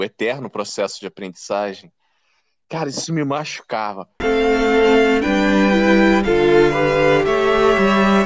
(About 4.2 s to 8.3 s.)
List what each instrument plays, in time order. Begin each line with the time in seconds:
4.20 cello A3, viola C4, violin A4 F5
5.21 cello G3, viola D4, violin B4 G5
5.71 viola E4
6.23 cello D3, viola F4, violin A4 F5
6.71 viola G4, violin B4
7.25 cello A3, violin C#5 E5
7.77 cello G3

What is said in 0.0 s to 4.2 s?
eterno processo de aprendizagem, cara, isso me machucava.